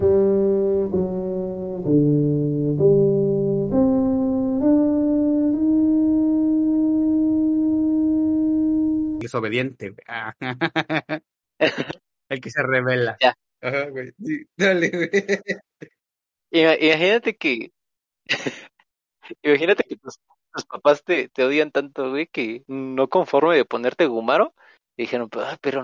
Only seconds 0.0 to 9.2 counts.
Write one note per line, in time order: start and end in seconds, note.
0.00 0.91 G3
0.91 1.84 F#3
1.85 2.77 D3
2.78 3.70 G3
3.71 4.60 C4
4.60 5.52 D4
5.52 9.21 D#4